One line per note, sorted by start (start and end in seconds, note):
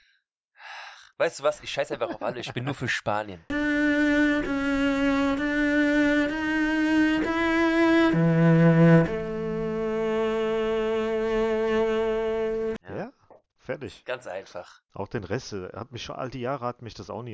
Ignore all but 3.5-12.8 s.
3.50 4.42 D4
4.45 5.38 C#4
5.38 6.29 D4
6.29 7.22 D#4
7.24 8.13 E4
8.13 9.05 E3
9.06 12.76 A3